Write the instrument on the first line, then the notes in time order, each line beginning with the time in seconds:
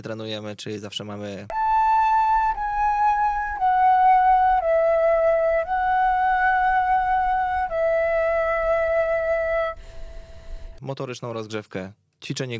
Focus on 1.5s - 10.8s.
flute
1.50 A5
2.54 G#5
3.57 F#5
4.60 E5
5.63 F#5
7.69 E5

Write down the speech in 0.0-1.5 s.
trenujemy, czyli zawsze mamy